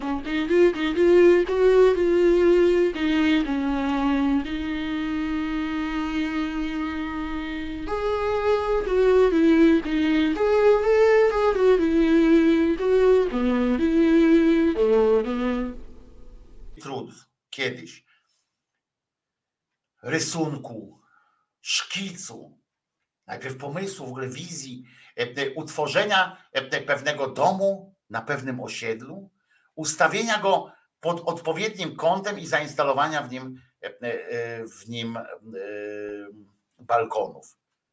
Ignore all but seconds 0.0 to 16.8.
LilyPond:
\new Staff \with { instrumentName = "viola" } { \time 4/4 \tempo 4 = 122 cis'8 dis'8 f'8 dis'8 f'4 fis'4 | f'2 dis'4 cis'4~ | cis'4 dis'2.~ | dis'1 |
gis'2 fis'4 e'4 | dis'4 gis'4 a'4 gis'8 fis'8 | e'2 fis'4 b4 | e'2 a4 b4 | }